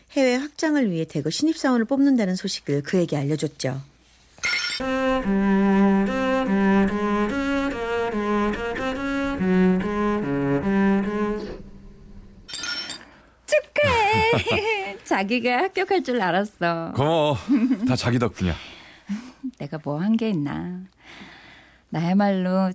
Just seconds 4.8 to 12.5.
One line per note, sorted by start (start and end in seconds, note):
4.80 5.22 C4
5.24 6.07 G3
6.07 6.46 C4
6.46 6.88 G3
6.89 7.29 G#3
7.29 7.71 C#4
7.71 8.12 A#3
8.12 8.53 G#3
8.54 8.75 A#3
8.78 8.96 C4
8.96 9.37 C#4
9.38 9.80 F#3
9.82 10.22 G#3
10.22 10.62 C#3
10.62 11.03 G3
11.04 11.45 G#3